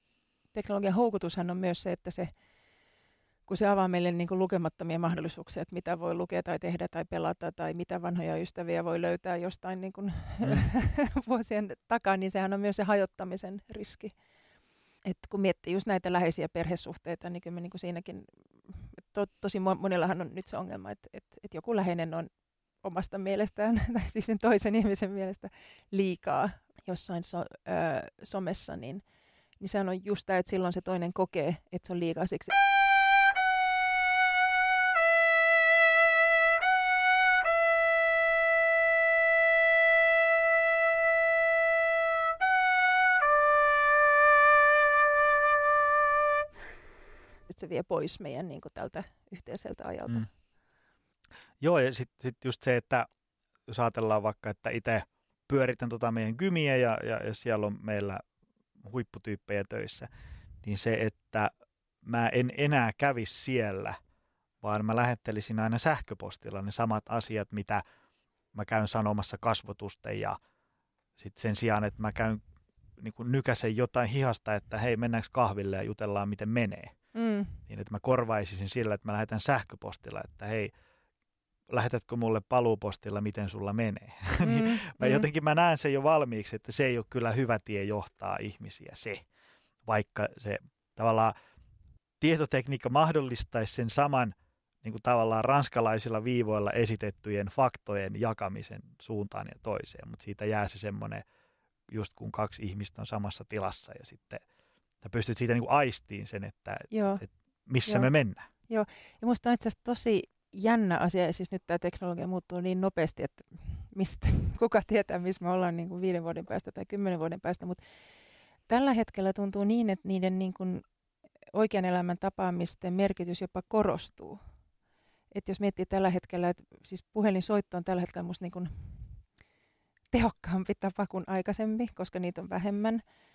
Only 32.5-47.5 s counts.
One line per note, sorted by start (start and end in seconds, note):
32.50 33.32 G5
33.35 34.95 F#5
34.95 36.59 E5
36.61 37.43 F#5
37.44 42.37 E5
42.40 43.21 F#5
43.21 46.50 D5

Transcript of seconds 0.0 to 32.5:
teknologian houkutushan on myös se, että se, kun se avaa meille niin kuin lukemattomia mahdollisuuksia, että mitä voi lukea tai tehdä tai pelata tai mitä vanhoja ystäviä voi löytää jostain niin kuin mm. vuosien takaa, niin sehän on myös se hajottamisen riski. Et kun miettii just näitä läheisiä perhesuhteita, niin kyllä me niin kuin siinäkin, to, tosi monellahan on nyt se ongelma, että, että, että joku läheinen on omasta mielestään, tai siis sen toisen ihmisen mielestä liikaa jossain so, ö, somessa, niin, niin sehän on just tämä, että silloin se toinen kokee, että se on liikaa siksi,